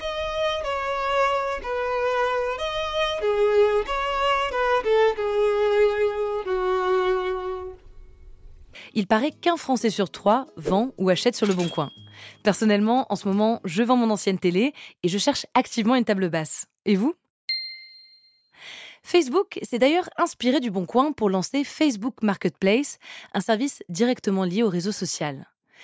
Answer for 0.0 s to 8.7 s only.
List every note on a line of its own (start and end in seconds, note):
0.00 0.63 D#5
0.63 1.60 C#5
1.62 2.57 B4
2.57 3.21 D#5
3.21 3.85 G#4
3.86 4.51 C#5
4.51 4.83 B4
4.83 5.16 A4
5.16 6.45 G#4
6.45 7.74 F#4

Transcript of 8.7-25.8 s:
Il paraît qu'un Français sur trois vend ou achète sur Le Bon Coin. Personnellement, en ce moment, je vends mon ancienne télé et je cherche activement une table basse. Et vous? Facebook s'est d'ailleurs inspiré du Bon Coin pour lancer Facebook Marketplace, un service directement lié au réseau social.